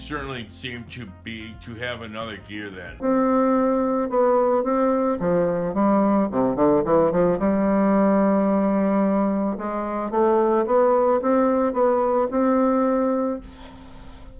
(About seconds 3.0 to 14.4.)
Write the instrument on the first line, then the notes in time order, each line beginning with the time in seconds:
bassoon
3.00 C4
4.09 B3
4.63 C4
5.19 F3
5.73 G3
6.31 C3
6.55 D3
6.85 E3
7.11 F3
7.39 G3
9.57 G#3
10.11 A3
10.66 B3
11.21 C4
11.73 B3
12.30 C4